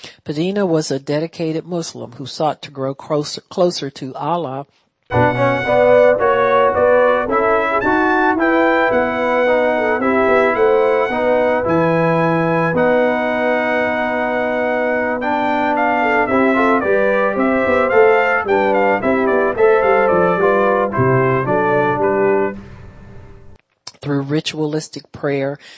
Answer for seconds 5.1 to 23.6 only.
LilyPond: <<
  \new Staff \with { instrumentName = "trumpet" } { \time 4/4 \tempo 4 = 110 fis''2 cis''4 d''4 | e''4 a''4 g''4 fis''4~ | fis''4 e''4 fis''2 | gis''2 fis''2~ |
fis''2~ fis''8 g''4 f''8~ | f''8 e''4 d''4 e''4 f''8~ | f''8 g''8 f''8 e''8 d''8 e''8 f''8 d''8~ | d''4 c''4 d''4 b'4 | }
  \new Staff \with { instrumentName = "horn" } { \time 4/4 b'8 cis''8 d''4 cis''4 b'4 | a'8. gis'16 fis'4 b'2~ | b'8 a'8 g'4 c''4 b'4~ | b'1~ |
b'1 | a'8 g'8 a'8 b'4 c''4.~ | c''8 b'4 g'4 c''4. | b'4 g'4 a'4 g'4 | }
  \new Staff \with { instrumentName = "trombone" } { \time 4/4 d'8 cis'8 b4 fis'2 | e'4 fis'4 e'2 | dis'4 e'2 dis'4 | e'2 dis'2~ |
dis'2~ dis'8 d'4.~ | d'8 e'8 f'8 g'2 a'8~ | a'8 d'4 e'4 a'4. | f'4 e'4 d'2 | }
  \new Staff \with { instrumentName = "tuba" } { \time 4/4 b,4 b4 ais4 b4 | cis'4 dis'4 e'4 b4~ | b4 c'8 b8 a4 b4 | e2 b2~ |
b1~ | b8 c'4 g4 c'8 b8 a8~ | a8 g4 c'8 b8 a8 g8 f8 | g4 c4 fis4 g4 | }
>>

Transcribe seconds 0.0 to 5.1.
Padina was a dedicated Muslim who sought to grow closer, closer to Allah